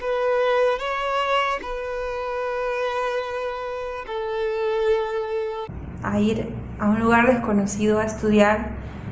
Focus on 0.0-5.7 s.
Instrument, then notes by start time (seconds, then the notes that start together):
violin
0.00 B4
0.79 C#5
1.62 B4
4.06 A4